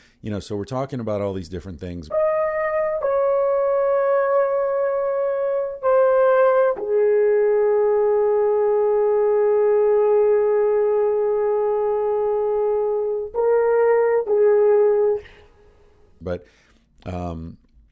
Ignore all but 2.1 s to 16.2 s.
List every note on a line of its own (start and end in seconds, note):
2.10 3.01 D#5
3.01 5.82 C#5
5.82 6.75 C5
6.76 13.32 G#4
13.34 14.26 A#4
14.26 15.20 G#4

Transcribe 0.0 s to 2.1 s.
you know, so we're talking about all these different things.